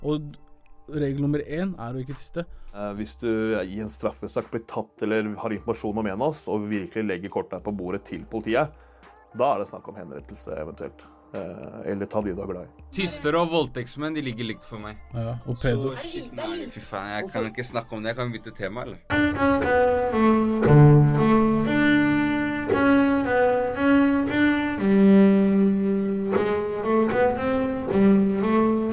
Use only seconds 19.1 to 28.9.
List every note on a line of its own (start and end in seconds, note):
19.10 19.35 D4
19.35 19.61 C#4
19.64 20.12 B3
20.12 20.64 A3
20.67 21.18 D3
21.18 21.66 A3
21.66 22.69 D4
22.73 23.24 C#4
23.24 23.75 B3
23.75 24.27 C#4
24.29 24.78 D4
24.78 26.33 G3
26.36 26.83 G#3
26.83 27.09 A3
27.11 27.36 B3
27.36 27.88 C4
27.91 28.42 G3
28.42 28.93 A3